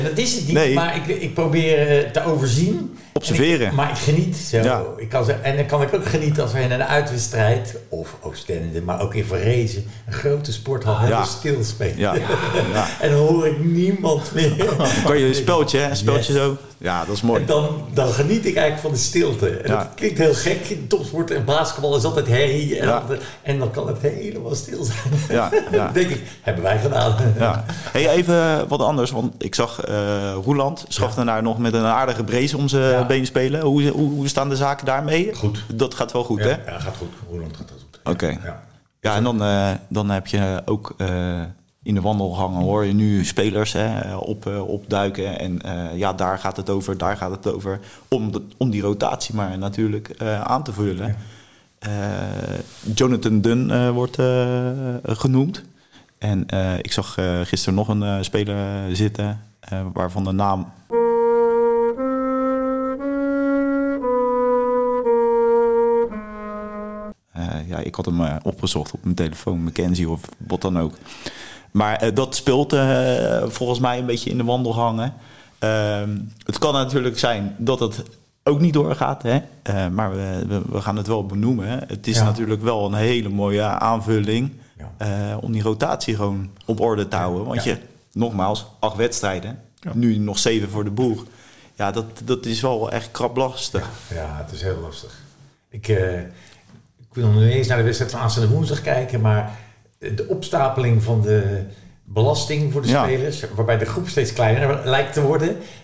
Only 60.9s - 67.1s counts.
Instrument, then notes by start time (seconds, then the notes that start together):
bassoon
60.90 A#3
61.95 C4
62.97 C#4
63.99 B3
65.03 A#3
66.10 G#3